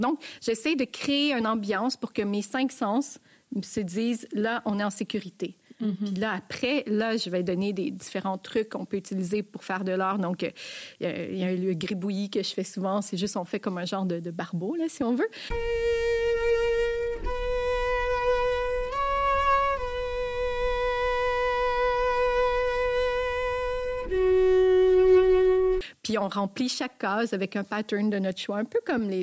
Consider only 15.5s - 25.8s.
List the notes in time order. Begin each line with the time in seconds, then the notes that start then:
15.50 A#4
17.25 B4
18.92 C#5
19.77 B4
24.09 F#4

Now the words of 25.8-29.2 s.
Puis on remplit chaque case avec un pattern de notre choix, un peu comme les,